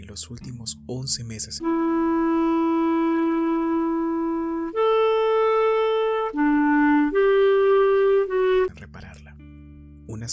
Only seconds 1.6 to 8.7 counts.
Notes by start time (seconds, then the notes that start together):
1.60 E4
4.73 A4
6.33 D4
7.11 G4
8.26 F#4